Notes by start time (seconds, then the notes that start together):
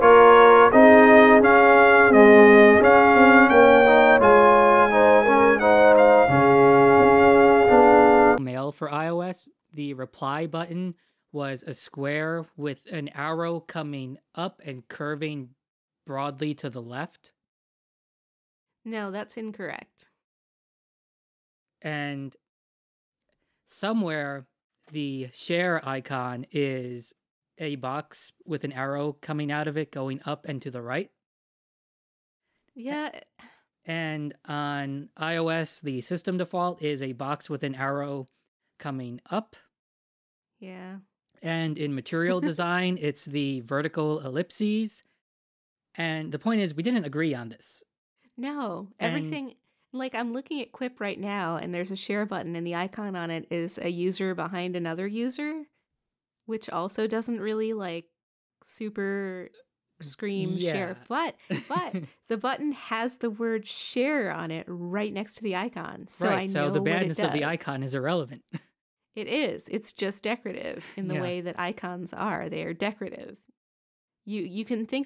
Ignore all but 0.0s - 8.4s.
0.00 A#3 F4 A#4 C#5
0.71 C4 D#4 G#4 D#5
1.40 C#4 F5
2.08 G#3 C4 D#5
2.80 C#4 F5
3.15 C4
3.49 A#3 C#5 G5
3.86 D#4
4.19 G#3 F4 G#5
4.90 D#4 C5
5.23 C#4 A#4
5.59 D#4 C5 F#5
5.97 F5
6.27 C#3 C#4 G#4
6.99 C#4
7.67 B3 D4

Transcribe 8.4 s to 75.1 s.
Mail for iOS, the reply button was a square with an arrow coming up and curving broadly to the left. No that's incorrect And somewhere the share icon is a box with an arrow coming out of it going up and to the right. yeah And on iOS, the system default is a box with an arrow coming up. yeah And in material design, it's the vertical ellipses. And the point is, we didn't agree on this. No, And- everything like I'm looking at Quip right now and there's a share button and the icon on it is a user behind another user, which also doesn't really like super scream share. But but the button has the word share on it right next to the icon. So I right. know So the badness of the icon is irrelevant. It is. It's just decorative in the Yeah. way that icons are. They are decorative. You you can think